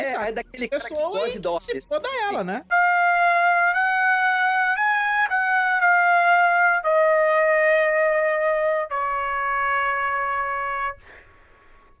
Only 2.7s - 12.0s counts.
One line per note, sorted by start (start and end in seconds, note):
2.70 3.73 F5
3.73 4.76 F#5
4.76 5.28 G#5
5.29 5.80 F#5
5.80 6.83 F5
6.83 8.90 D#5
8.90 10.97 C#5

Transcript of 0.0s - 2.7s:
É, é daquele cara que gosta e e se foda ela, né?